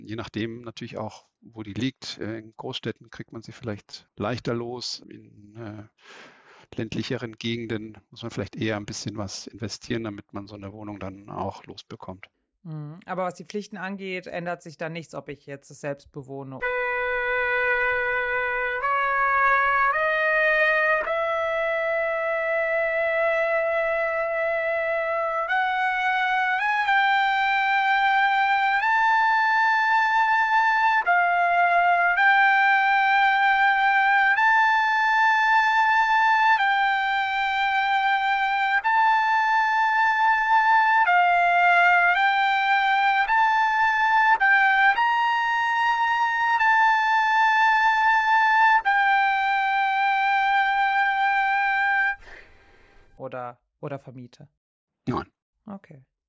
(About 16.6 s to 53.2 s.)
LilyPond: \new Staff \with { instrumentName = "trumpet" } { \time 4/4 \tempo 4 = 54 b'2 cis''4 dis''4 | e''1 | fis''4 gis''16 g''4.~ g''16 a''4~ | a''4 f''4 g''2 |
a''2 g''2 | a''2 f''4 g''4 | a''4 g''8 ais''4. a''4~ | a''4 g''2. | }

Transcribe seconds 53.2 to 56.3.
oder, oder vermiete. Nein. Okay.